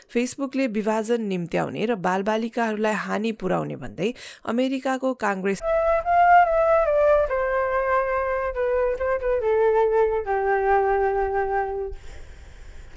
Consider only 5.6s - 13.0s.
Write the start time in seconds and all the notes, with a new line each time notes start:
5.60 E5
6.04 F5
6.45 E5
6.85 D5
7.28 C5
8.54 B4
8.99 C5
9.20 B4
9.41 A4
10.25 G4